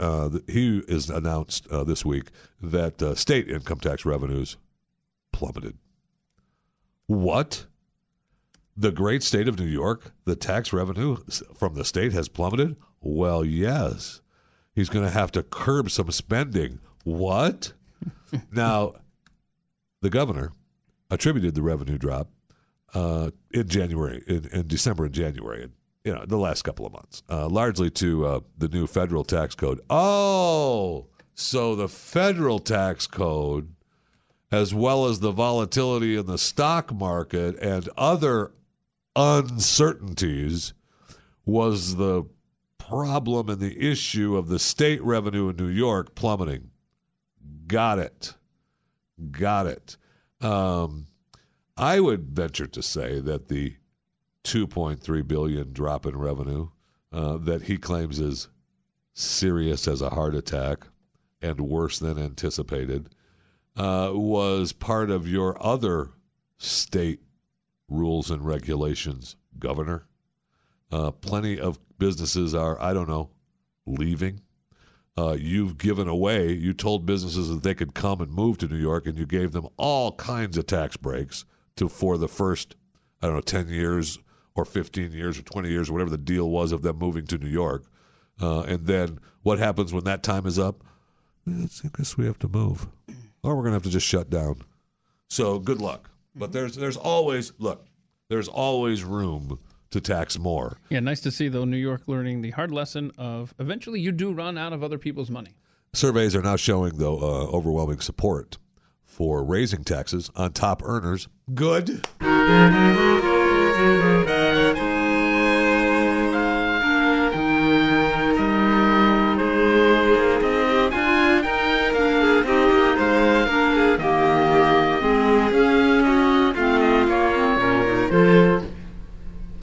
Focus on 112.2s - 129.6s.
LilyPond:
<<
  \new Staff \with { instrumentName = "oboe" } { \time 4/4 \tempo 4 = 117 ais'4 dis''4 cis''2 | fis''4 gis''2. | f''2 g''2 | dis''2 c''2 |
dis''4 gis''4 g''4 f''4 | dis''4 f''2 dis''4~ | dis''2 f''4 dis''4 | f''8 dis''8 cis''2 c''4 | }
  \new Staff \with { instrumentName = "violin" } { \time 4/4 fis'8 gis'8 ais'2. | dis''8 cis''8 c''2.~ | c''4 ais'2.~ | ais'2 gis'2~ |
gis'8 g'8 f'4 ais'4. gis'8 | g'4 c''4 ais'8 gis'8 g'4~ | g'4 gis'2 fis'4 | f'2 ais'4 a'4 | }
  \new Staff \with { instrumentName = "clarinet" } { \time 4/4 dis'4. fis'8 f'4 fis'8 gis'8 | ais'4 dis'2.~ | dis'4 d'4 dis'2~ | dis'1~ |
dis'4 f'4 dis'4 d'4 | dis'2 d'4 ais4~ | ais4 c'4 cis'2 | c'4 ais8 c'8 cis'8 dis'8 f'4 | }
  \new Staff \with { instrumentName = "cello" } { \time 4/4 dis8 f8 fis8 gis8 ais8 gis8 fis8 f8 | dis4 gis2.~ | gis4 ais4 dis2 | g2 gis4. ais8 |
c'4 d'4 dis'4 ais4 | c'8 ais8 gis4 ais4 dis4~ | dis4 gis4 cis'2 | a4 ais4 ais,4 f4 | }
>>